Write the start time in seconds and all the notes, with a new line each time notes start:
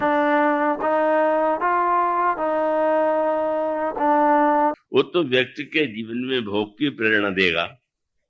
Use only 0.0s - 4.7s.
0.00 D4
0.81 D#4
1.60 F4
2.37 D#4
3.98 D4